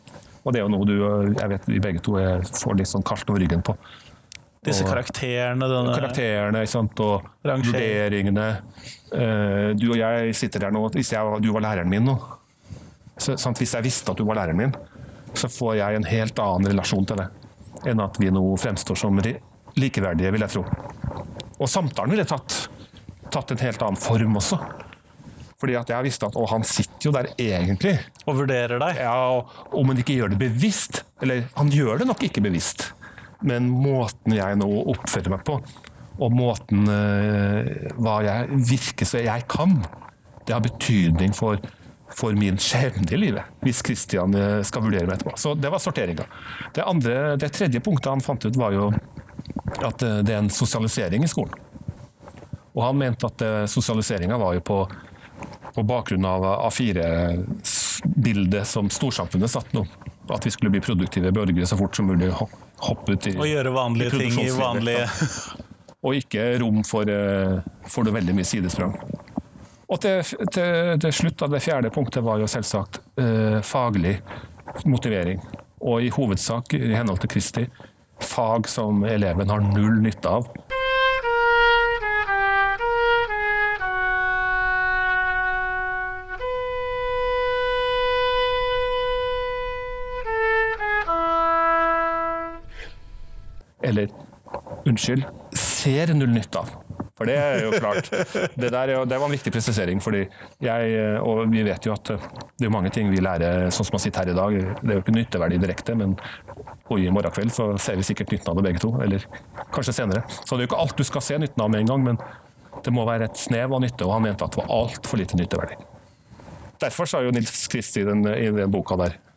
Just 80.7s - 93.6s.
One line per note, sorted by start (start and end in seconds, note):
80.70 81.22 C5
81.22 82.00 A#4
82.00 82.26 G#4
82.26 82.78 G4
82.79 83.27 A#4
83.27 83.79 G#4
83.79 86.37 F#4
86.39 90.24 B4
90.24 90.76 A4
90.78 91.04 G#4
91.06 92.61 E4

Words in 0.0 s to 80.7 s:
Og det er jo noe du jeg vet vi begge to er, får litt sånn kaldt over ryggen på. Disse Og- karakterene, denne Karakterene ikke sant? og Rangering. vurderingene. Eh, Du og jeg sitter der nå, hvis jeg, du var læreren min nå, så, sant? hvis jeg visste at du var læreren min, så får jeg en helt annen relasjon til det enn at vi nå fremstår som likeverdige, vil jeg tro. Og samtalen ville tatt, tatt en helt annen form også. Fordi at jeg visste at å, han sitter jo der egentlig. og vurderer deg. Ja, og Om han ikke gjør det bevisst, eller han gjør det nok ikke bevisst, men måten jeg nå oppfører meg på, og måten øh, hva jeg virker så jeg kan, det har betydning for, for min skjebne i livet, hvis Kristian eh, skal vurdere meg etterpå. Så det var sorteringa. Det, andre, det tredje punktet han fant ut, var jo at eh, det er en sosialisering i skolen. Og han mente at eh, sosialiseringa var jo på, på bakgrunn av A4-bildet som storsamfunnet satt nå. At vi skulle bli produktive borgere så fort som mulig. ho- Hoppe ut i Og gjøre vanlige i ting i vanlige. Og ikke rom for, eh, for det veldig mye sidesprang. Og til, til, til slutt, det fjerde punktet var jo selvsagt eh, faglig motivering. Og i hovedsak, i henhold til Kristi, fag som eleven har null nytte av.